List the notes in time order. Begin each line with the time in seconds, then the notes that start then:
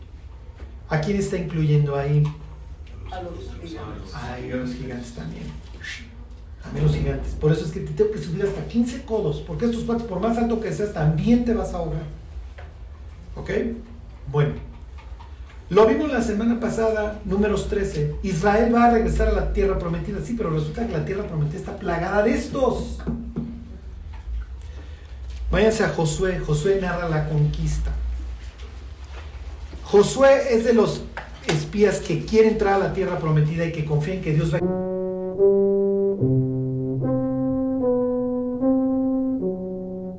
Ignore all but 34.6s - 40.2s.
34.60 F#3
35.37 G3
36.20 C3
37.02 C4
37.80 B3
38.60 C4
39.40 F#3